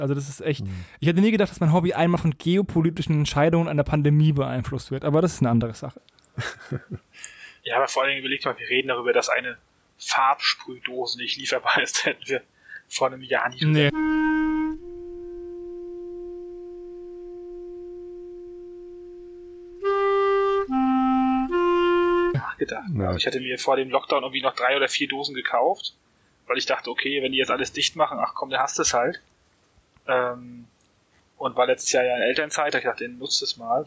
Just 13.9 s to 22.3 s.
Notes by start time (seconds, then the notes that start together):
13.90 D#4
14.74 F4
19.81 G4
20.67 C4
21.49 F4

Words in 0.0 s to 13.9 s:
Also das ist echt. Mhm. Ich hätte nie gedacht, dass mein Hobby einmal von geopolitischen Entscheidungen einer Pandemie beeinflusst wird, aber das ist eine andere Sache. ja, aber vor allen Dingen überlegt mal, wir reden darüber, dass eine Farbsprühdose nicht lieferbar ist, hätten wir vor einem Jahr nicht nee.